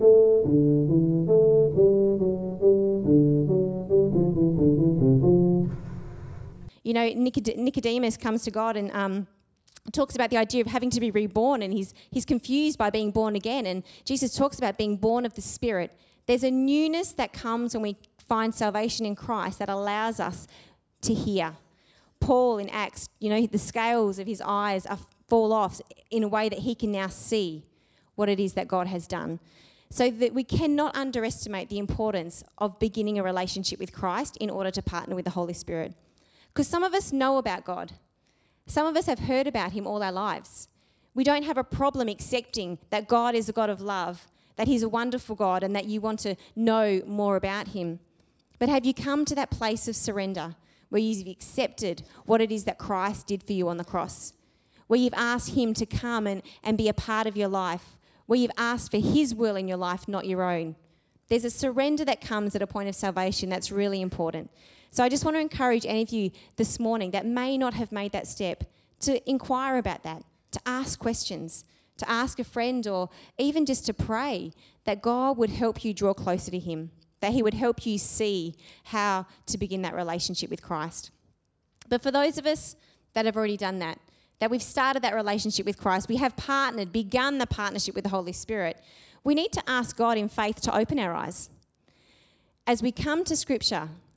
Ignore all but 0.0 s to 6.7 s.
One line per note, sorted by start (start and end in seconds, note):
0.00 0.43 A3
0.44 0.88 D3
0.88 1.27 E3
1.27 1.70 A3
1.75 2.18 G3
2.18 2.60 F#3
2.60 3.04 G3
3.04 3.47 D3
3.47 3.89 F#3
3.89 4.11 G3
4.14 4.34 F3
4.34 4.56 E3
4.57 4.77 D3
4.77 4.98 E3
4.99 5.21 C3
5.22 5.65 F3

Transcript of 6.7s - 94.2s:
You know, Nicodemus comes to God and um, talks about the idea of having to be reborn and he's, he's confused by being born again. And Jesus talks about being born of the Spirit. There's a newness that comes when we find salvation in Christ that allows us to hear. Paul in Acts, you know, the scales of his eyes are, fall off in a way that he can now see what it is that God has done. So that we cannot underestimate the importance of beginning a relationship with Christ in order to partner with the Holy Spirit. Because some of us know about God, some of us have heard about him all our lives. We don't have a problem accepting that God is a God of love, that he's a wonderful God, and that you want to know more about him. But have you come to that place of surrender where you've accepted what it is that Christ did for you on the cross? Where you've asked him to come and, and be a part of your life? Where you've asked for his will in your life, not your own? There's a surrender that comes at a point of salvation that's really important. So I just want to encourage any of you this morning that may not have made that step to inquire about that, to ask questions, to ask a friend, or even just to pray that God would help you draw closer to Him, that He would help you see how to begin that relationship with Christ. But for those of us that have already done that, that we've started that relationship with Christ, we have partnered, begun the partnership with the Holy Spirit, we need to ask God in faith to open our eyes. As we come to Scripture,